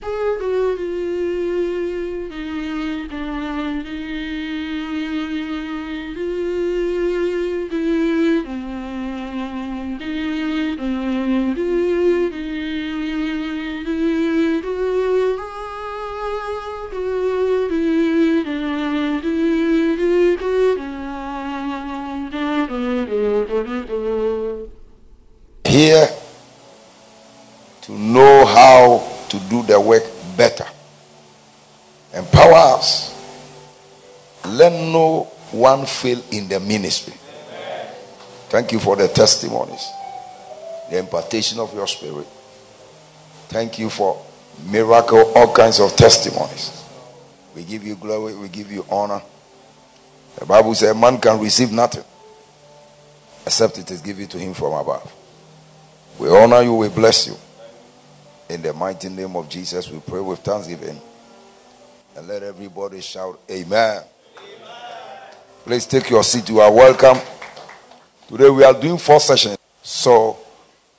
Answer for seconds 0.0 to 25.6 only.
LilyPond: \new Staff \with { instrumentName = "viola" } { \time 4/4 \tempo 4 = 78 gis'8 fis'8 f'2 dis'4 | d'4 dis'2. | f'2 e'4 c'4~ | c'4 dis'4 c'4 f'4 |
dis'2 e'4 fis'4 | gis'2 fis'4 e'4 | d'4 e'4 f'8 fis'8 cis'4~ | cis'4 d'8 b8 gis8 a16 b16 a4 | }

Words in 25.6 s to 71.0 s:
here to know how to do the work better. Empower us. Let no one fail in the ministry. Thank you for the testimonies, the impartation of your spirit. Thank you for miracle, all kinds of testimonies. We give you glory, we give you honor. The Bible says man can receive nothing except it is given to him from above. We honor you, we bless you. In the mighty name of Jesus, we pray with thanksgiving. And let everybody shout, Amen. Please take your seat. You are welcome. Today we are doing four sessions. So,